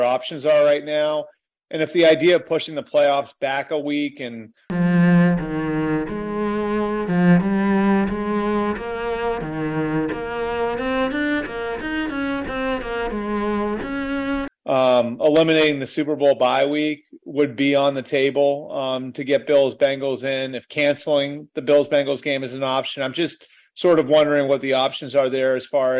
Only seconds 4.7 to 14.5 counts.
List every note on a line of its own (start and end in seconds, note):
4.70 5.37 F3
5.39 6.06 D#3
6.08 7.07 G#3
7.07 7.40 F3
7.40 8.08 G3
8.08 8.76 G#3
8.76 9.41 A#3
9.41 10.08 D#3
10.11 10.78 A#3
10.78 11.11 C4
11.11 11.45 D4
11.45 11.79 A#3
11.80 12.09 D#4
12.09 12.43 C#4
12.48 12.81 C4
12.81 13.10 A#3
13.10 13.78 G#3
13.82 14.48 C#4